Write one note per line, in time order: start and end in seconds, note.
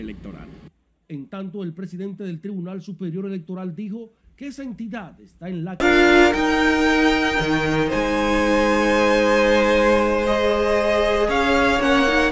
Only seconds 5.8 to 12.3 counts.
5.80 6.32 D4
5.80 6.32 F4
5.80 7.88 A#4
5.80 6.32 F5
6.32 10.24 D#4
6.32 7.38 D#4
6.32 7.89 G5
7.39 7.92 D#3
7.88 11.28 G#3
7.88 11.27 C5
7.88 10.26 G#5
10.26 11.80 G#4
10.26 11.30 D#5
11.28 11.79 C#4
11.28 12.31 C#5
11.28 11.82 F5
11.79 12.31 A#3
11.79 12.06 C#4
11.79 12.31 F#5
12.07 12.31 D#4